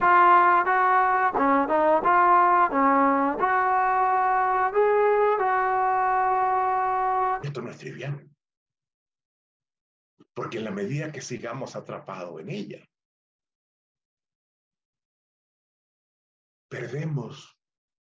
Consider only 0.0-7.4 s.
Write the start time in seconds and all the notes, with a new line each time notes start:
0.00 F4
0.65 F#4
1.37 C#4
1.68 D#4
2.04 F4
2.70 C#4
3.39 F#4
4.73 G#4
5.38 F#4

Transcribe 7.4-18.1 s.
esto no es trivial. Porque en la medida que sigamos atrapados en ella, perdemos